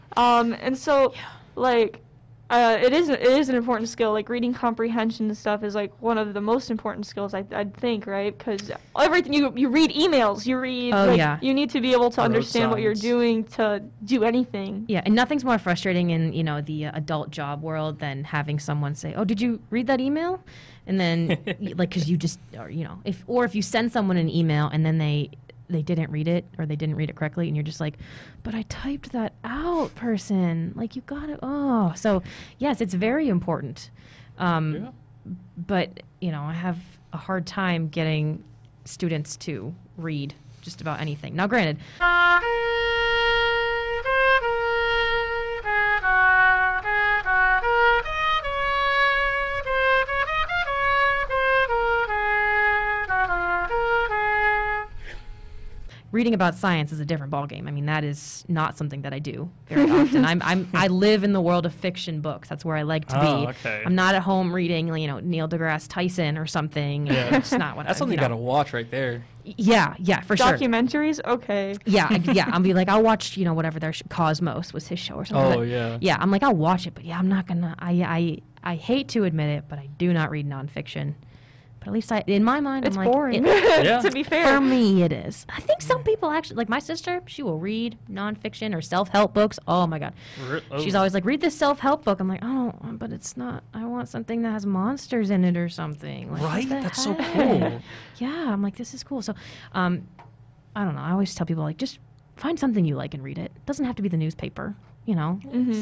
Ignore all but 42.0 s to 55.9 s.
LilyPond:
\new Staff \with { instrumentName = "oboe" } { \time 4/4 \tempo 4 = 149 f'4 ais'2.~ | ais'4 c''4 ais'2~ | ais'4 gis'4 fis'2 | gis'4 fis'4 ais'4 dis''4 |
cis''2. c''4 | cis''8 dis''8 f''8 cis''4. c''4 | ais'4 gis'2~ gis'8 fis'8 | f'4 ais'4 gis'2 | }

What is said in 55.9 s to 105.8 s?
reading about science is a different ballgame i mean that is not something that i do very often I'm, I'm i live in the world of fiction books that's where i like to Oh, be okay. i'm not at home reading you know neil degrasse tyson or something Yeah. it's not what That's I, something you you know. gotta watch right there. yeah yeah for sure Documentaries, okay. yeah, I, yeah. I'll be like, I'll watch, you know, whatever their sh- Cosmos was his show or something. Oh, but yeah. yeah. I'm like, I'll watch it, but yeah, I'm not gonna. I, I, I hate to admit it, but I do not read nonfiction. But at least I, in my mind, It's I'm like, boring. it- Yeah. to be fair, for me, it is. I think some people actually, like my sister, she will read nonfiction or self-help books. Oh my god, Re- oh. she's always like, read this self-help book. I'm like, oh, but it's not. I want something that has monsters in it or something. Like, Right? the That's so cool. Yeah, I'm like, this is cool. So, um, I don't know. I always tell people like, just find something you like and read it. It doesn't have to be the newspaper, you know. Mhm.